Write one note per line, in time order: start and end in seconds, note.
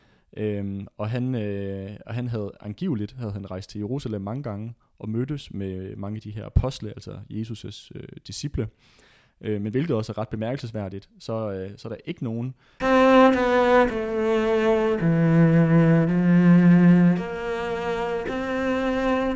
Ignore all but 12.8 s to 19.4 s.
12.80 13.33 C4
13.33 13.88 B3
13.89 14.98 A3
15.01 16.07 E3
16.07 17.16 F3
17.16 18.25 A#3
18.28 19.36 C4